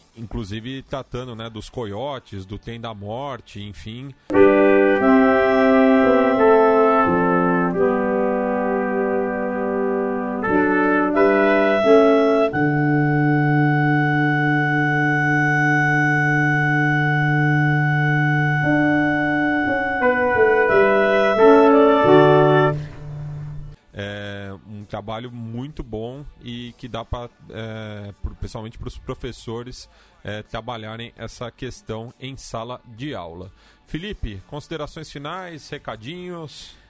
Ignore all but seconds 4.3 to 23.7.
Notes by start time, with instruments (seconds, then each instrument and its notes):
4.30 tuba G3, saxophone D4, trumpet G4, clarinet B4
4.99 tuba C4, saxophone C4, clarinet E5
6.03 tuba B3
6.37 tuba A3, trumpet A4
7.05 tuba F3, clarinet D5
7.72 tuba G3, saxophone B3, trumpet G4
10.42 tuba F#3, saxophone D4, trumpet A4
11.13 tuba G3, trumpet B4, clarinet E5
11.80 tuba A3, saxophone C#4, trumpet A4
12.48 tuba D3, saxophone D4, clarinet F#5
18.63 tuba D4
19.66 tuba C#4
20.00 tuba B3, trumpet B4
20.34 tuba A3
20.68 tuba G3, clarinet E5
21.34 tuba A3, saxophone C#4, trumpet A4
21.71 clarinet D5
22.03 tuba D3, saxophone F#4